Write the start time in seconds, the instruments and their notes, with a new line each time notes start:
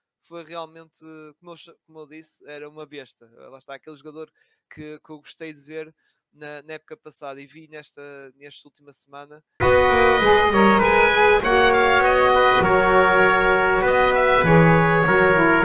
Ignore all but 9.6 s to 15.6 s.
9.60 double bass B3, saxophone F#4, trumpet B4, oboe D#5
9.89 double bass A#3
10.20 double bass G#3, saxophone G#4
10.50 double bass G3, saxophone A#4, trumpet C#5
10.79 double bass G#3, trumpet B4, oboe G#5
11.11 saxophone G#4
11.42 double bass A#3, saxophone F#4, trumpet C#5, oboe F#5
11.72 oboe F5
11.98 double bass B3, oboe D#5
12.34 trumpet B4
12.60 double bass F#3, trumpet A#4, oboe C#5
13.81 double bass B3, trumpet B4, oboe D#5
14.14 oboe E5
14.43 double bass E3, saxophone G#4, oboe C#5
15.06 double bass F#3, saxophone F#4, trumpet A#4
15.34 saxophone E4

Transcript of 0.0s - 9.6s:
foi realmente, como eu, como eu disse, era uma besta. Lá está, aquele jogador que, que eu gostei de ver na, na época passada e vi nesta, nesta última semana.